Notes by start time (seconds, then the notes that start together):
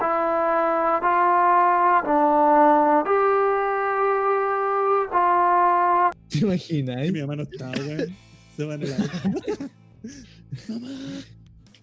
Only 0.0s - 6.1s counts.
0.00 E4
1.02 F4
2.04 D4
3.05 G4
5.12 F4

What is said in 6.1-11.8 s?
¿Te imaginas? que mi mamá no está, weón. Se van a la.